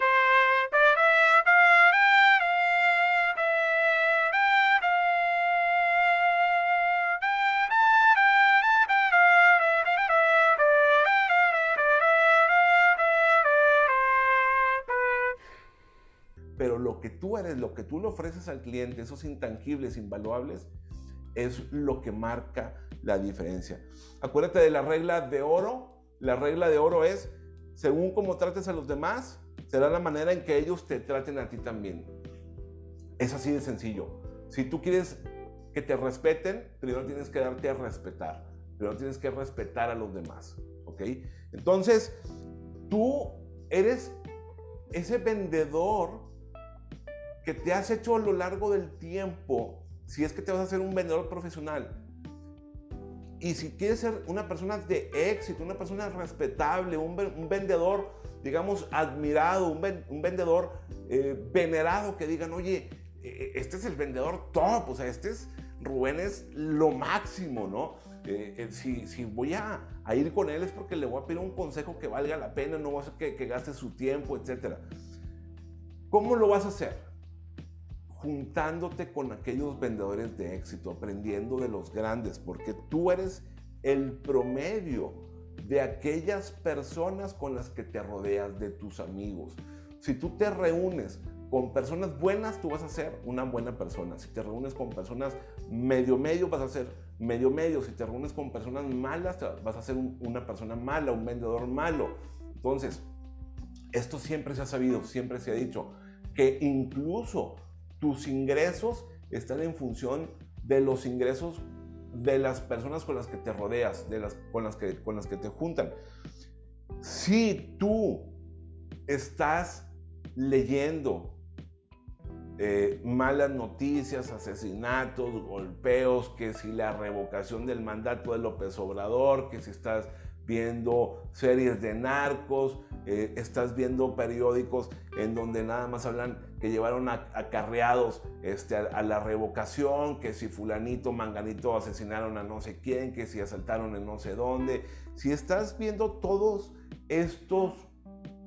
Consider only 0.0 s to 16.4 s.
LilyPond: \new Staff \with { instrumentName = "trumpet" } { \time 4/4 \tempo 4 = 125 c''4. d''8 e''4 f''4 | g''4 f''2 e''4~ | e''4 g''4 f''2~ | f''2. g''4 |
a''4 g''4 a''8 g''8 f''4 | e''8 f''16 g''16 e''4 d''4 g''8 f''8 | e''8 d''8 e''4 f''4 e''4 | d''4 c''2 b'4 | }